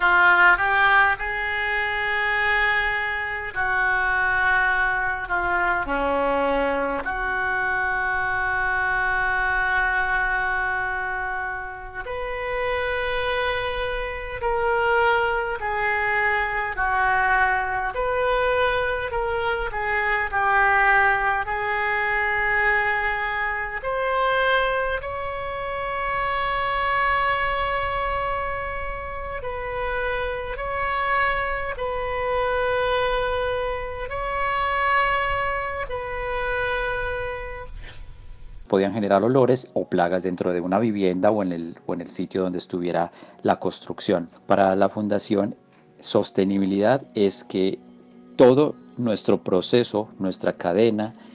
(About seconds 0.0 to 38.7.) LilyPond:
\new Staff \with { instrumentName = "oboe" } { \time 4/4 \tempo 4 = 51 f'8 g'8 gis'2 fis'4~ | fis'8 f'8 cis'4 fis'2~ | fis'2~ fis'16 b'4.~ b'16~ | b'16 ais'4 gis'4 fis'4 b'8.~ |
b'16 ais'8 gis'8 g'4 gis'4.~ gis'16~ | gis'16 c''4 cis''2~ cis''8.~ | cis''4 b'4 cis''4 b'4~ | b'4 cis''4. b'4. | }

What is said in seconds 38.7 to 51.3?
podían generar olores o plagas dentro de una vivienda o en el, o en el sitio donde estuviera la construcción. Para la fundación, sostenibilidad es que todo nuestro proceso, nuestra cadena